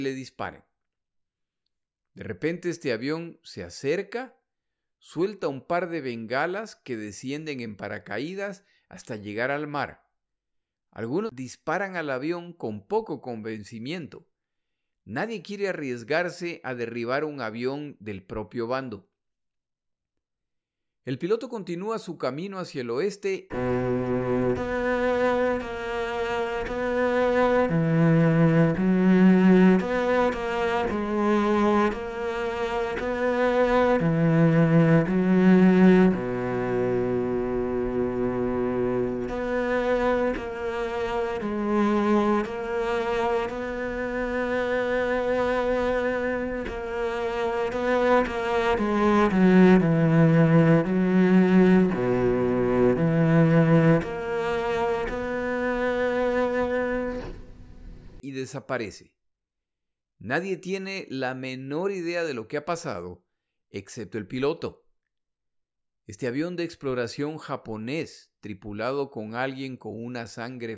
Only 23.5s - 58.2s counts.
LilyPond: \new Staff \with { instrumentName = "cello" } { \time 4/4 \tempo 4 = 57 b,4 b4 ais4 b4 | e4 fis4 b8 ais8 gis4 | ais4 b4 e4 fis4 | b,2. b4 |
ais4 gis4 ais4 b4~ | b2 ais4 b8 ais8 | gis8 fis8 e4 fis4 b,4 | e4 ais4 b2 | }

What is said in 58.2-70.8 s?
y desaparece. Nadie tiene la menor idea de lo que ha pasado, excepto el piloto. Este avión de exploración japonés, tripulado con alguien con una sangre